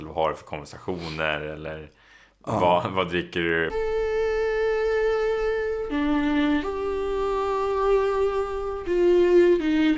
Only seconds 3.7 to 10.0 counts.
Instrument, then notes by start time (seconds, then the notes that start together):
viola
3.70 A4
5.90 D4
6.63 G4
8.86 F4
9.60 D#4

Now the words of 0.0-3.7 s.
Eller vad har du för konversationer? Eller vad, vad dricker du?